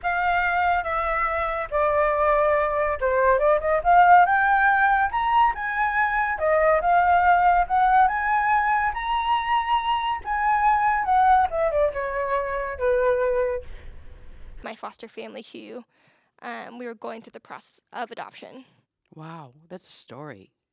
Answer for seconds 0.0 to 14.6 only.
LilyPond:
\new Staff \with { instrumentName = "flute" } { \time 4/4 \tempo 4 = 141 f''2 e''2 | d''2. c''4 | d''8 dis''8 f''4 g''2 | ais''4 gis''2 dis''4 |
f''2 fis''4 gis''4~ | gis''4 ais''2. | gis''2 fis''4 e''8 d''8 | cis''2 b'2 | }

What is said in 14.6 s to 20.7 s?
my foster family who um, we were going through the process of adoption. Wow, that's a story.